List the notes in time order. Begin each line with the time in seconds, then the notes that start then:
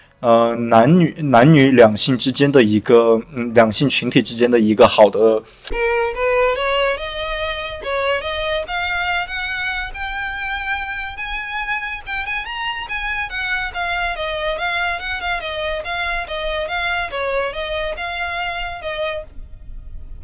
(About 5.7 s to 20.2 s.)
5.71 A#4
6.14 B4
6.55 C#5
6.97 D#5
7.83 C#5
8.21 D#5
8.67 F5
9.27 F#5
9.93 G5
11.16 G#5
12.06 G5
12.26 G#5
12.45 A#5
12.88 G#5
13.29 F#5
13.74 F5
14.16 D#5
14.58 F5
14.99 F#5
15.21 F5
15.40 D#5
15.84 F5
16.27 D#5
16.68 F5
17.10 C#5
17.53 D#5
17.97 F5
18.81 D#5